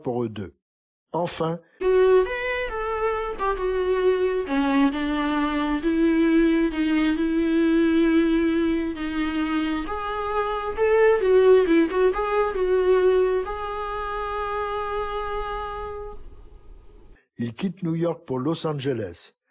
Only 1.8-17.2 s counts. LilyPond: \new Staff \with { instrumentName = "viola" } { \time 4/4 \tempo 4 = 134 fis'4 b'4 a'4. g'8 | fis'2 cis'4 d'4~ | d'4 e'2 dis'4 | e'1 |
dis'2 gis'2 | a'4 fis'4 e'8 fis'8 gis'4 | fis'2 gis'2~ | gis'1 | }